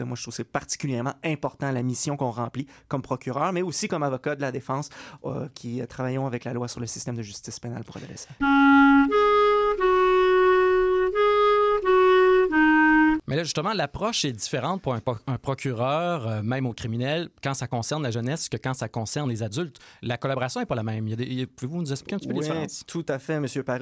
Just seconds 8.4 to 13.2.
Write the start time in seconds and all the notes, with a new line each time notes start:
8.41 C#4
9.08 G#4
9.77 F#4
11.11 G#4
11.82 F#4
12.48 D#4